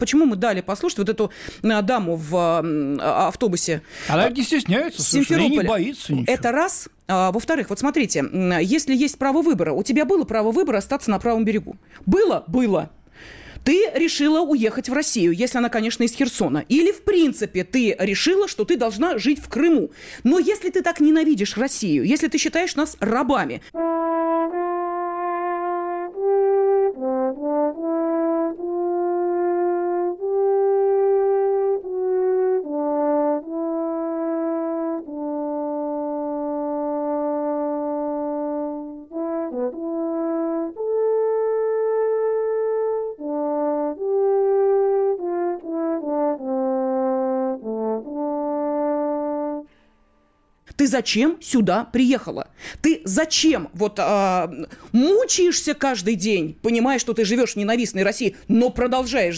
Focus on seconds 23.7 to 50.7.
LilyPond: \new Staff \with { instrumentName = "horn" } { \time 4/4 \tempo 4 = 74 e'4 f'2 g'4 | c'8 d'8 e'4 f'2 | g'2 fis'4 d'4 | e'2 d'2~ |
d'2. e'8 b16 e'16~ | e'4 a'2. | d'4 g'4. f'8 e'8 d'8 | c'4. a8 d'2 | }